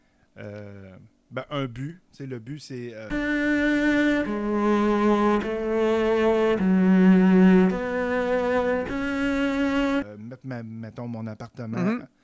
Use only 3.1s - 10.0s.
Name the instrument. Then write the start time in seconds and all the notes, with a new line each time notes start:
cello
3.10 D4
4.25 G#3
5.42 A3
6.59 F#3
7.70 B3
8.88 C#4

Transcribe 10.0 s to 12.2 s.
mettre, ma- mettons, mon appartement Mhm.